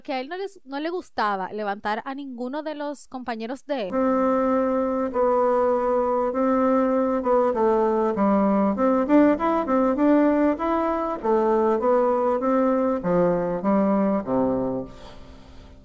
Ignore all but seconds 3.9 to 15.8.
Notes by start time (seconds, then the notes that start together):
3.90 C4
5.12 B3
6.32 C4
7.22 B3
7.53 A3
8.15 G3
8.75 C4
9.07 D4
9.38 E4
9.66 C4
9.96 D4
10.58 E4
11.22 A3
11.79 B3
12.39 C4
13.03 F3
13.62 G3
14.24 C3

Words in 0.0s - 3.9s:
que a él no, les, no le gustaba levantar a ninguno de los compañeros de